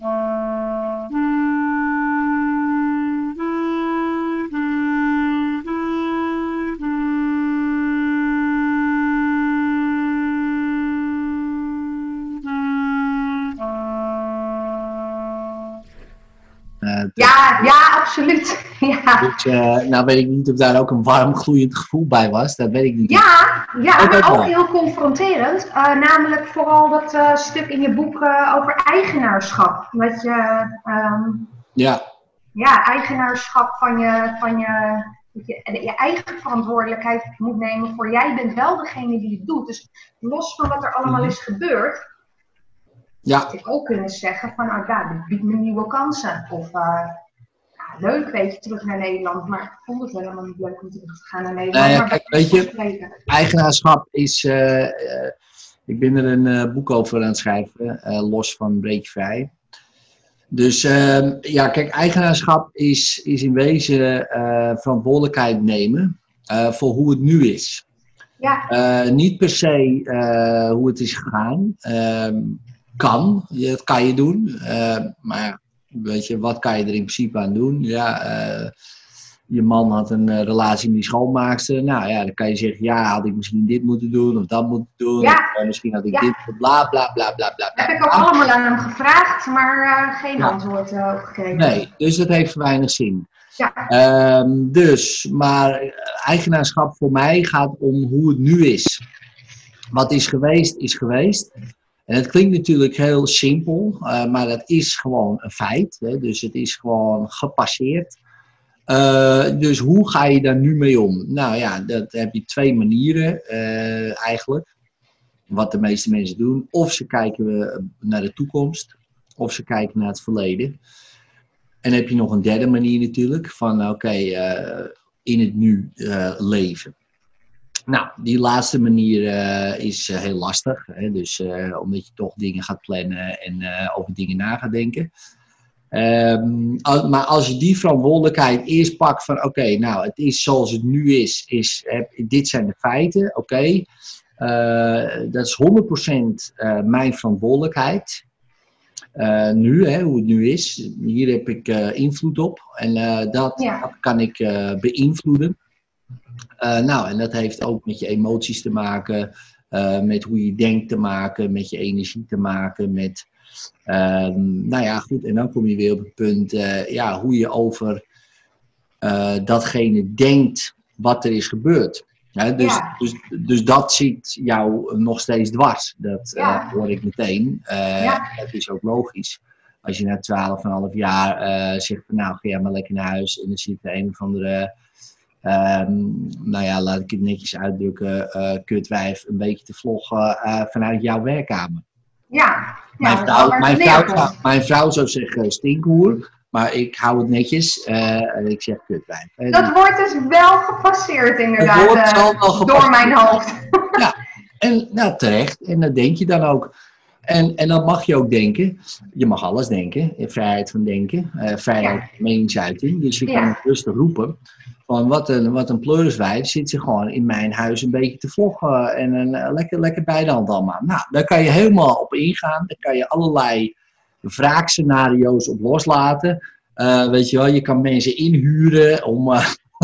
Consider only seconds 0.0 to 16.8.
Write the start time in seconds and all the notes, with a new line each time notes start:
0.00 A3
1.10 D4
3.36 E4
4.49 D4
5.63 E4
6.78 D4
12.43 C#4
13.56 A3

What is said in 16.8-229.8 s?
eh, Ja, ja, absoluut. Ja, Dus, eh, nou weet ik niet of daar ook een warm, gloeiend gevoel bij was. Dat weet ik niet. ja, ja maar ook wel. heel confronterend. Namelijk vooral dat stuk in je boek over eigenaarschap. Dat je ehm, Ja, ja, eigenaarschap van je, van je, dat je, je eigen verantwoordelijkheid moet nemen voor jij bent wel degene die het doet. Dus los van wat er allemaal Mhm. is gebeurd, ja, had ik ook kunnen zeggen van, nou ja, dit biedt me nieuwe kansen. Of, eh, ja, leuk, weet je, terug naar Nederland. Maar ik vond het helemaal niet leuk om terug te gaan naar Nederland. Nou ja, kijk, weet je-. Eigenaarschap is. eh, eh, ik ben er een boek over aan het schrijven, los van Breek Vrij. Dus ehm, ja, kijk, eigenaarschap is, is in wezen eh, verantwoordelijkheid nemen eh, voor hoe het nu is. Ja, Eh, niet per se hoe het is gegaan. Ehm, kan, Ja, dat kan je doen. Eh, maar ja, weet je, wat kan je er in principe aan doen? Ja, je man had een eh, relatie met die schoonmaakster. Nou ja, dan kan je zeggen, ja, had ik misschien dit moeten doen of dat moeten doen. Ja. Of, eh, misschien had ik Ja. dit, bla bla bla bla bla. heb bla. ik ook allemaal aan hem gevraagd, maar eh, geen Ja. antwoord gekregen. Nee, dus dat heeft weinig zin. Ja, Ehm, dus, maar eigenaarschap voor mij gaat om hoe het nu is. Wat is geweest, is geweest. En het klinkt natuurlijk heel simpel, maar dat is gewoon een feit. Hè? Dus het is gewoon gepasseerd. Eh, dus hoe ga je daar nu mee om? Nou ja, dat heb je twee manieren eh, eigenlijk. Wat de meeste mensen doen. Of ze kijken eh, naar de toekomst, of ze kijken naar het verleden. En dan heb je nog een derde manier natuurlijk, van oké, in het nu leven. Nou, die laatste manier is heel lastig, hè? dus, omdat je toch dingen gaat plannen en over dingen na gaat denken. Ehm, maar als je die verantwoordelijkheid eerst pakt van oké, nou het is zoals het nu is, is heb, dit zijn de feiten, oké. Eh, dat is 100% eh, mijn verantwoordelijkheid. Eh, nu, hè, hoe het nu is. Hier heb ik invloed op en dat, Ja. dat kan ik beïnvloeden. Nou, en dat heeft ook met je emoties te maken, met hoe je denkt te maken, met je energie te maken, met, nou ja, goed, en dan kom je weer op het punt, eh, ja, hoe je over eh, datgene denkt wat er is gebeurd. Dus, Ja. dus, dus dat zit jou nog steeds dwars. Dat eh, hoor ik meteen. Ja. Dat is ook logisch. Als je na 12,5 jaar eh, zegt van nou, ga jij maar lekker naar huis. En dan zit er een of andere, ehm, nou ja, laat ik het netjes uitdrukken, kutwijf een beetje te vloggen vanuit jouw werkkamer. Ja. Mijn, ja, vrouw, mijn, vrouw, mijn vrouw zou zeggen stinkhoer, maar ik hou het netjes en ik zeg kutwijf. Eh, Dat woord is wel gepasseerd inderdaad eh, door mijn hoofd. En nou, terecht. En dat denk je dan ook. En, en dan mag je ook denken. Je mag alles denken. Vrijheid van denken. eh, vrijheid van meningsuiting. Dus je kan Ja. het rustig roepen. Van wat een, wat een pleuriswijf zit ze gewoon in mijn huis een beetje te vloggen. En een, eh, lekker, lekker bij de hand allemaal. Nou, daar kan je helemaal op ingaan. Daar kan je allerlei wraakscenario's op loslaten. Eh, weet je wel, je kan mensen inhuren om,